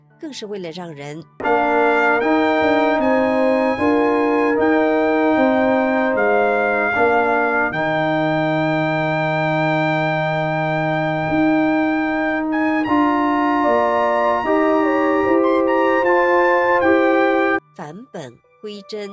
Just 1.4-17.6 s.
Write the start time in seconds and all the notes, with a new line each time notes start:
1.40 A#3 D4 A#4 F5
2.20 D#4 G5
2.61 D4
2.98 C4 C5 G#5
3.77 D4 F4 A#4
4.55 D#4 G5
5.36 C4 C5
6.14 G#3 F5
6.92 A#3 D4 A#4
7.70 D#3 D#4 G5
11.28 D#4
12.51 G#5
12.84 D4 F4 A#5
13.62 A#3 D5
14.43 D#4 G4 D#5
14.83 C#5
15.23 E4 C5
15.42 C6
15.66 A#5
16.01 F4 A5
16.80 E4 G4 G5